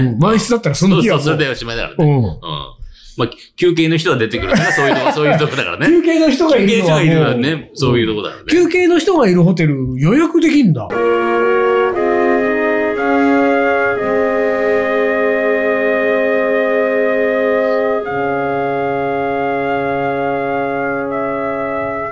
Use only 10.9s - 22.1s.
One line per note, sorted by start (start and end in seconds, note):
10.90 11.94 A#3
10.90 11.41 F4
10.90 11.92 A#4
10.90 11.93 C#5
11.41 11.91 F#4
11.91 12.94 C4
11.91 12.42 F4
11.91 22.09 G#4
11.91 12.96 D#5
12.45 12.96 D#4
12.94 13.95 C#4
12.94 13.97 C#4
12.94 13.97 F5
13.97 18.07 G#3
13.97 18.03 C4
13.97 18.03 D#5
18.04 22.11 C#3
18.04 22.11 C#4
18.04 21.09 F5
21.10 22.11 E5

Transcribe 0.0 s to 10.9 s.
うん、満室だったらその日はそう、それでおしまいだからね。うん。うん。まあ、休憩の人は出てくるから、 そういうとこ、そういうとこだからね。休憩の人がい休憩るのはの人がいるね、そういうとこだからね。休憩の人がいるホテル予約できんだ。